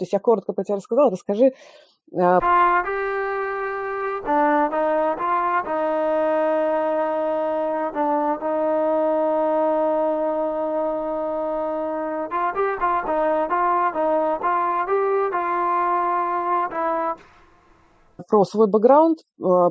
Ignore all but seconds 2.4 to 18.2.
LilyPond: \new Staff \with { instrumentName = "trombone" } { \time 4/4 \tempo 4 = 130 f'4 g'2. | d'4 dis'4 f'4 dis'4~ | dis'1 | d'4 dis'2.~ |
dis'1~ | dis'4. f'8 g'8 f'8 dis'4 | f'4 dis'4 f'4 g'4 | f'2. e'4 | }